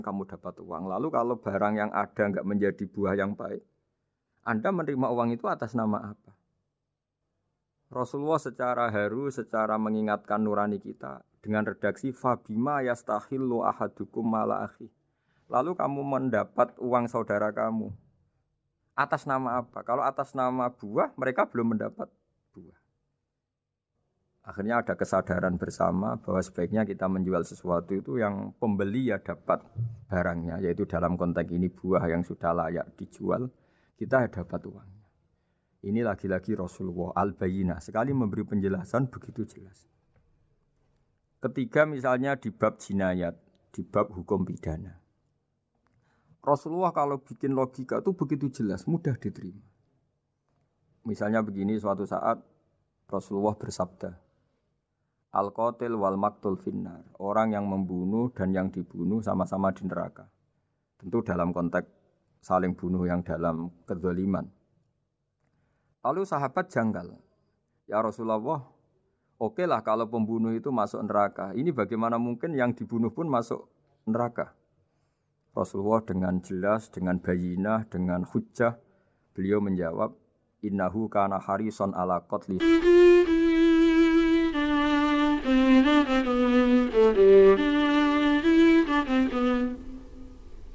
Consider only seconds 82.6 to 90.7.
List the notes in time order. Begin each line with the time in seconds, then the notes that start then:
82.60 E4
82.82 F4
83.26 E4
84.53 D4
85.44 C4
85.84 D4
86.06 C4
86.24 B3
86.93 A3
87.15 G3
87.57 D4
88.43 E4
88.86 D4
89.06 C4
89.31 B3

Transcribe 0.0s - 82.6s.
kamu dapat uang. Lalu kalau barang yang ada nggak menjadi buah yang baik, Anda menerima uang itu atas nama apa? Rasulullah secara haru, secara mengingatkan nurani kita dengan redaksi Fabima yastahillu ahadukum mala akhi. Lalu kamu mendapat uang saudara kamu. Atas nama apa? Kalau atas nama buah, mereka belum mendapat. Akhirnya ada kesadaran bersama bahwa sebaiknya kita menjual sesuatu itu yang pembeli ya dapat barangnya, yaitu dalam konteks ini buah yang sudah layak dijual, kita dapat uangnya. Ini lagi-lagi Rasulullah al-Bayina, sekali memberi penjelasan begitu jelas. Ketiga misalnya di bab jinayat, di bab hukum pidana. Rasulullah kalau bikin logika itu begitu jelas, mudah diterima. Misalnya begini suatu saat Rasulullah bersabda, Al-qatil wal maktul finnar. Orang yang membunuh dan yang dibunuh sama-sama di neraka. Tentu dalam konteks saling bunuh yang dalam kedoliman. Lalu sahabat janggal. Ya Rasulullah, oke lah kalau pembunuh itu masuk neraka. Ini bagaimana mungkin yang dibunuh pun masuk neraka? Rasulullah dengan jelas, dengan bayinah, dengan hujah, beliau menjawab, Innahu kana harison ala qatli